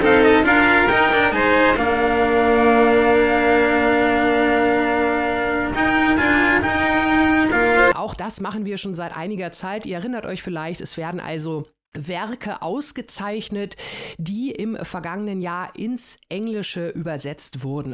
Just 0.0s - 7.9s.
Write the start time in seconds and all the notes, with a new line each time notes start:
0.00 C4 D#4 A4 F5
0.23 D#5
0.43 D4 F4 A#4 F5
0.87 D#4 G5
1.12 D4
1.31 G#3 D#4 C5 G#5
1.75 A#3 D4 A#4 F5
5.73 D#4 G5
6.17 D4 F4 G#5
6.61 D#4 G5
7.50 A#3 F4 F5
7.75 C5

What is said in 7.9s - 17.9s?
Auch das machen wir schon seit einiger Zeit. Ihr erinnert euch vielleicht, es werden also Werke ausgezeichnet, die im vergangenen Jahr ins Englische übersetzt wurden.